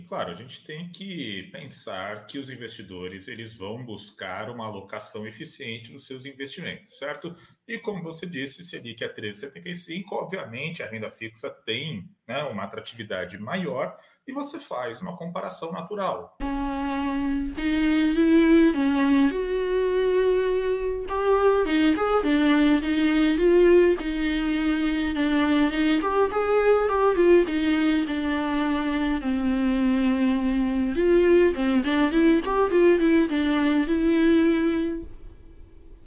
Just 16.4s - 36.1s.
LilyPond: \new Staff \with { instrumentName = "viola" } { \time 4/4 \tempo 4 = 103 cis'2 dis'4 e'4 | cis'4 fis'2. | g'4 dis'8 gis'8 d'4 dis'4 | f'4 dis'2 d'4 |
dis'8 g'8 gis'4 g'8 f'8 dis'4 | d'2 c'2~ | c'4 f'4 c'8 d'8 e'8 g'8 | f'8 e'8 d'4 e'2 | }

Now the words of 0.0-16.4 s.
Claro, a gente tem que pensar que os investidores eles vão buscar uma alocação eficiente dos seus investimentos, certo? E como você disse, se ali que é 13,75, obviamente a renda fixa tem né, uma atratividade maior e você faz uma comparação natural.